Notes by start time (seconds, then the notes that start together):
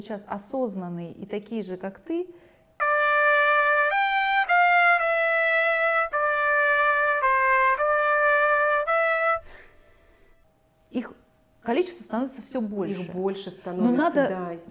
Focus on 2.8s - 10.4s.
2.80 D5
3.90 G5
4.48 F5
4.99 E5
6.12 D5
7.21 C5
7.77 D5
8.86 E5